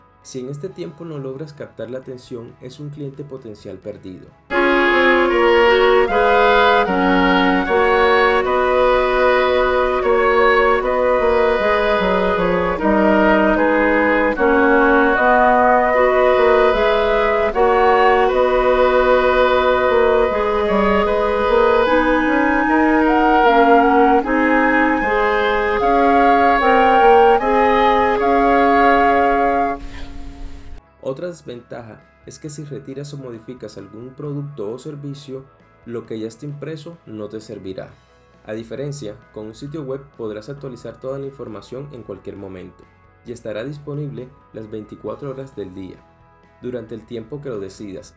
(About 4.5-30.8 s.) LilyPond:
<<
  \new Staff \with { instrumentName = "flute" } { \time 4/4 \tempo 4 = 76 cis''2 f''4 fis''4~ | fis''4 dis''2 cis''4 | dis''2 cis''8 dis''4 b'8~ | b'8 cis''4 dis''2 e''8~ |
e''8 fis''4 dis''2~ dis''8~ | dis''2 gis''4. fis''8 | f''8 fis''8 gis''2 f''4 | g''4 gis''4 f''2 | }
  \new Staff \with { instrumentName = "oboe" } { \time 4/4 gis'4 ais'4 b'4 ais'4 | cis''4 b'2 cis''4 | b'2~ b'8 ais'4 gis'8~ | gis'8 fis'2 b'4.~ |
b'8 cis''4 b'2~ b'8~ | b'8 cis''8 b'2 ais'4~ | ais'4 gis'4 c''4 cis''4~ | cis''4 dis''4 cis''2 | }
  \new Staff \with { instrumentName = "clarinet" } { \time 4/4 f'4. fis'8 gis'4 cis'4 | fis'1~ | fis'4 gis'4. dis'4.~ | dis'8 cis'4 b4 fis'4 gis'8~ |
gis'8 fis'2.~ fis'8 | gis'2 dis'2 | cis'4 dis'4 gis'2 | ais'4 gis'2. | }
  \new Staff \with { instrumentName = "bassoon" } { \time 4/4 cis'8 c'8 ais4 gis4 fis4 | ais4 b2 ais4 | b8 ais8 gis8 fis8 f8 g4 gis8~ | gis8 ais4 b4. ais8 gis8~ |
gis8 ais4 b2 ais8 | gis8 g8 gis8 ais8 b8 cis'8 dis'4 | ais4 c'4 gis4 cis'4 | c'8 ais8 c'4 cis'2 | }
>>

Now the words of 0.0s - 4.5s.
Si en este tiempo no logras captar la atención es un cliente potencial perdido.